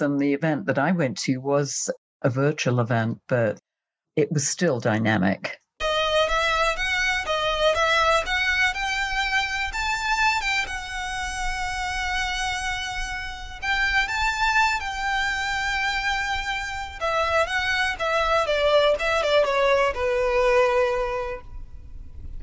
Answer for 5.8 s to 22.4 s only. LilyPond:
\new Staff \with { instrumentName = "violin" } { \time 4/4 \tempo 4 = 123 dis''4 e''4 fis''4 dis''4 | e''4 fis''4 g''2 | a''4. g''8 fis''2~ | fis''1 |
g''4 a''4. g''4.~ | g''2. e''4 | fis''4 e''4 d''4 e''8 d''8 | cis''4 b'2. | }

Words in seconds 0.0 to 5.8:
And the event that I went to was a virtual event, but it was still dynamic.